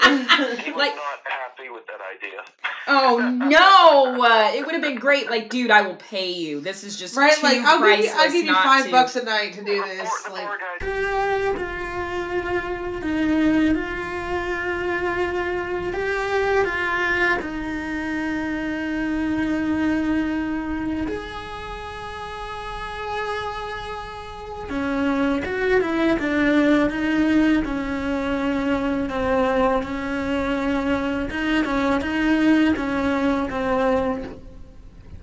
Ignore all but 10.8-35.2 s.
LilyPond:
\new Staff \with { instrumentName = "cello" } { \time 4/4 \tempo 4 = 82 g'4 f'2 dis'4 | f'2. g'4 | f'4 dis'2.~ | dis'2 gis'2~ |
gis'2. cis'4 | fis'8 e'8 d'4 dis'4 cis'4~ | cis'4 c'4 cis'2 | dis'8 cis'8 dis'4 cis'4 c'4 | }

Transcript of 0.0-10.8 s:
He was Like- not happy with that idea. oh no! Uh, it would have been great. Like, dude, I will pay you. This is just right? too Like, I'll give you, I'll give you five to- bucks a night to do the, this. poor, the Like, poor guy